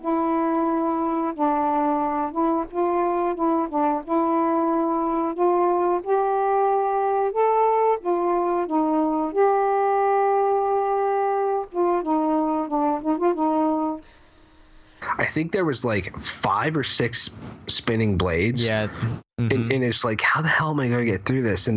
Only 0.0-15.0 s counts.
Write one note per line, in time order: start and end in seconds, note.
0.00 1.33 E4
1.34 2.31 D4
2.31 2.64 E4
2.70 3.34 F4
3.34 3.68 E4
3.68 4.02 D4
4.03 5.34 E4
5.34 6.00 F4
6.03 7.32 G4
7.32 7.98 A4
8.00 8.66 F4
8.66 9.32 D#4
9.32 11.65 G4
11.71 12.02 F4
12.02 12.67 D#4
12.67 13.00 D4
13.01 13.17 D#4
13.17 13.34 F4
13.34 14.00 D#4